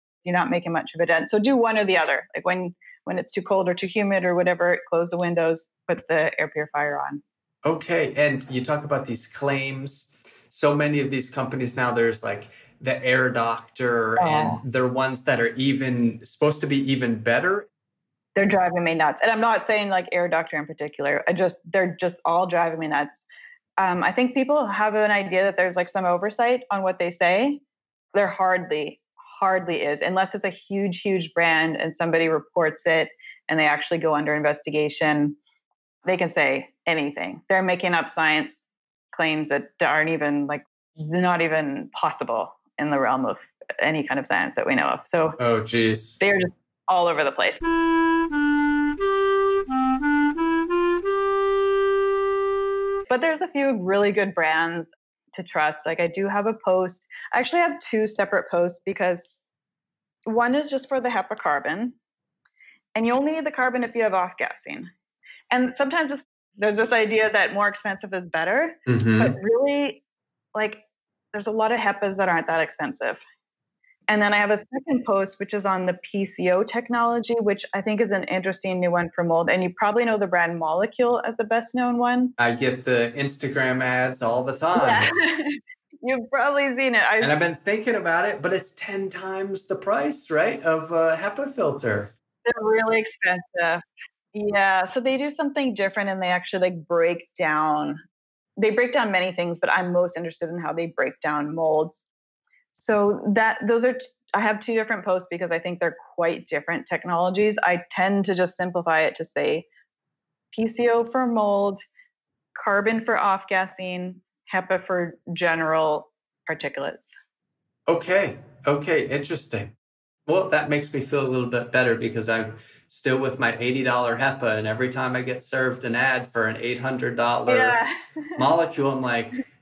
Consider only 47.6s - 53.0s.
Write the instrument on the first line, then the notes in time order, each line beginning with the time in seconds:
clarinet
47.61 E4
48.28 D4
48.97 G4
49.66 C4
49.99 D4
50.33 E4
50.66 F4
51.02 G4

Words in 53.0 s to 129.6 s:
But there's a few really good brands to trust. Like I do have a post. I actually have two separate posts because one is just for the HEPA carbon, and you only need the carbon if you have off gassing. And sometimes there's this idea that more expensive is better, mm-hmm. but really, like, there's a lot of HEPAs that aren't that expensive. And then I have a second post, which is on the PCO technology, which I think is an interesting new one for mold. And you probably know the brand Molekule as the best known one. I get the Instagram ads all the time. Yeah. You've probably seen it. I, and I've been thinking about it, but it's 10 times the price, right, of a HEPA filter. They're really expensive. Yeah. So they do something different and they actually like break down. They break down many things, but I'm most interested in how they break down molds so that those are t- I have two different posts because I think they're quite different technologies. I tend to just simplify it to say PCO for mold, carbon for off gassing, HEPA for general particulates. Okay. Okay. Interesting. Well, that makes me feel a little bit better because I'm still with my $80 HEPA. And every time I get served an ad for an $800 yeah. Molekule, I'm like,